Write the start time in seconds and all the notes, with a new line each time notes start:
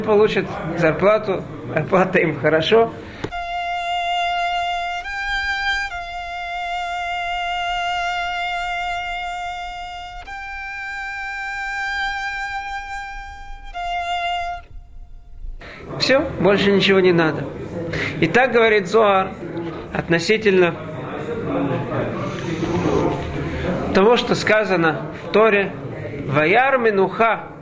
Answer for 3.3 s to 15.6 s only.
3.30 F5
5.04 G5
5.90 F5
10.25 G5
13.73 F5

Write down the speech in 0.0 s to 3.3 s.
получат зарплату, оплата им хорошо.